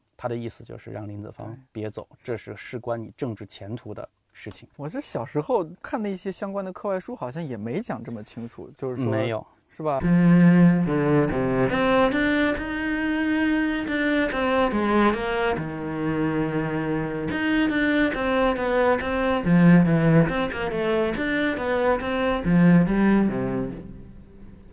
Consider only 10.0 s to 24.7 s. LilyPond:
\new Staff \with { instrumentName = "cello" } { \time 4/4 \tempo 4 = 140 f2 d4 c4 | c'4 d'4 dis'2~ | dis'4 d'4 c'4 gis4 | ais4 dis2.~ |
dis4 dis'4 d'4 c'4 | b4 c'4 f4 e4 | c'8 ais8 a4 d'4 b4 | c'4 f4 g4 c4 | }